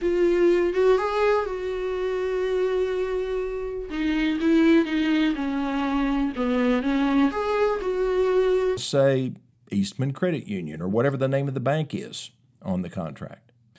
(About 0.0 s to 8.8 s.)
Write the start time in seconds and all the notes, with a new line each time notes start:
0.01 F4
0.73 F#4
0.98 G#4
1.45 F#4
3.89 D#4
4.40 E4
4.85 D#4
5.35 C#4
6.35 B3
6.82 C#4
7.31 G#4
7.81 F#4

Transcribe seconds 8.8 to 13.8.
say Eastman Credit Union or whatever the name of the bank is on the contract.